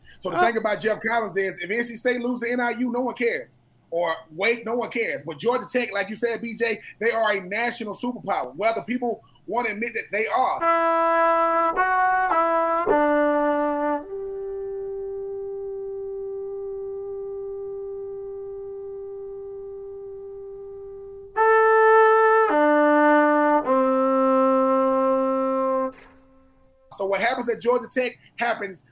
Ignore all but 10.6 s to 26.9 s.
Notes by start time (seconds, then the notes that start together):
10.60 E4
11.76 F#4
12.30 E4
12.89 D4
14.02 G4
21.36 A4
22.49 D4
23.64 C4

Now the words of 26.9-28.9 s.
So what happens at Georgia Tech happens.